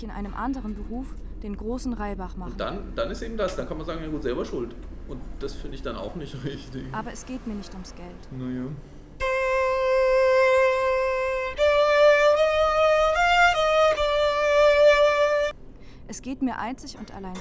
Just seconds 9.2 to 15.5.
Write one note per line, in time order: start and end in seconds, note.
9.20 11.54 C5
11.57 12.36 D5
12.36 13.15 D#5
13.15 13.53 F5
13.53 13.93 D#5
13.96 15.51 D5